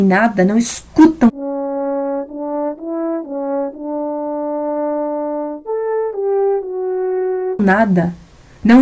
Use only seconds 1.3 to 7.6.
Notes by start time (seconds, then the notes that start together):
1.30 C#4
2.28 D4
2.77 E4
3.24 C#4
3.73 D4
5.65 A4
6.13 G4
6.61 F#4